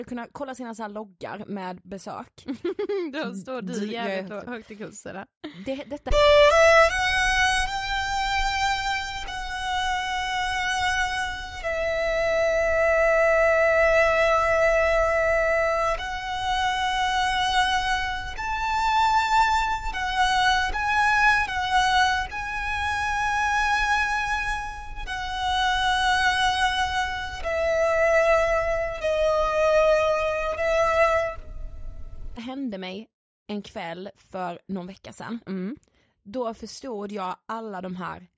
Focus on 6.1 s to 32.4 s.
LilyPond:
\new Staff \with { instrumentName = "violin" } { \time 4/4 \tempo 4 = 76 d''8 e''8 fis''4 g''2 | fis''2. e''4~ | e''1~ | e''8 fis''2. a''8~ |
a''4. fis''4 gis''4 fis''8~ | fis''8 gis''2.~ gis''8 | fis''2. e''4~ | e''4 dis''2 e''4 | }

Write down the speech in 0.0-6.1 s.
kunna kolla sina så här loggar med besök. Då står Du- du jag jävligt högt- i kurs där. Det, detta